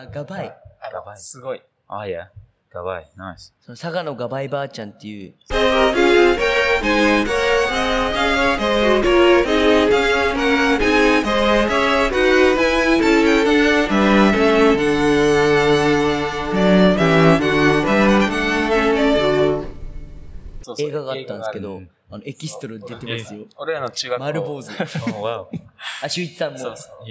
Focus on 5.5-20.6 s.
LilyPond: <<
  \new Staff \with { instrumentName = "violin" } { \time 4/4 \tempo 4 = 136 dis''4 f''4 g''4 gis''4 | fis''2 f''4 dis''4 | cis''4 dis''4 f''4 fis''4 | gis''4 dis''4 e''4 fis''4 |
gis''4 a''8 g''8 fis''4 e''4~ | e''4 fis''2.~ | fis''4 d''4 e''4 fis''4 | e''8 fis''16 g''16 fis''4 e''8 d''4. | }
  \new Staff \with { instrumentName = "violin" } { \time 4/4 c''8 ais'8 gis'4 cis''4 c''4 | cis''4 dis''4. cis''8 c''4 | ais'4 gis'2 ais'4 | gis'4 c''4 cis''4 b'4~ |
b'4 a'2 b'4 | a'1~ | a'2 g'4 fis'4 | b'4 a'2. | }
  \new Staff \with { instrumentName = "viola" } { \time 4/4 gis'8 g'8 f'4 ais'4 dis'4 | ais'4 gis'2~ gis'8 fis'8 | f'4 dis'4 cis'2 | dis'4 gis'2 fis'4 |
e'2 d'2 | cis'4 d'2.~ | d'2 cis'4 d'4~ | d'2 cis'4 fis'4 | }
  \new Staff \with { instrumentName = "cello" } { \time 4/4 c'4 cis'8 c'8 ais4 gis4 | ais4 c'4 cis'4 gis4 | ais4 c'4 cis'4 ais4 | c'4 gis4 cis'4 dis'4 |
e'4 cis'4 d'4 g4 | a4 d2.~ | d4 fis4 e4 d4 | g4 a2 d4 | }
>>